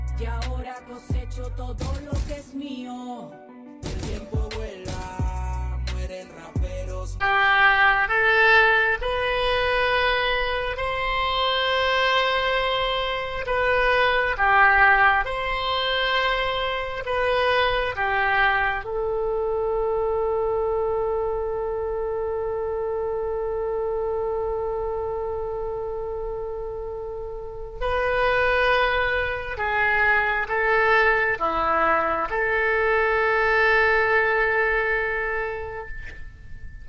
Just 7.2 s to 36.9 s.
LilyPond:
\new Staff \with { instrumentName = "oboe" } { \time 4/4 \tempo 4 = 67 g'4 a'4 b'2 | c''2. b'4 | g'4 c''2 b'4 | g'4 a'2.~ |
a'1~ | a'2. b'4~ | b'4 gis'4 a'4 e'4 | a'1 | }